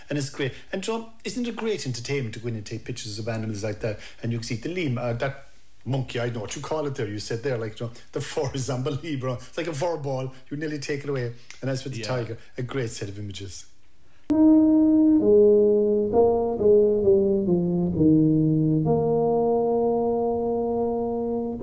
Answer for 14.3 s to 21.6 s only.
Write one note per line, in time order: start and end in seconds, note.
14.30 15.20 D#4
15.20 16.11 G#3
16.12 16.58 A#3
16.59 17.03 G#3
17.03 17.46 G3
17.46 17.92 F3
17.96 18.85 D#3
18.85 21.57 A#3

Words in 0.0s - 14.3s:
And it's great. And so, isn't it great entertainment to go in and take pictures of animals like that? And you can see the lim, uh, that monkey, I know what you call it there. You said there, like, you know, the four is unbelievable. It's like a four ball. You nearly take it away. And as for the yeah. tiger, a great set of images.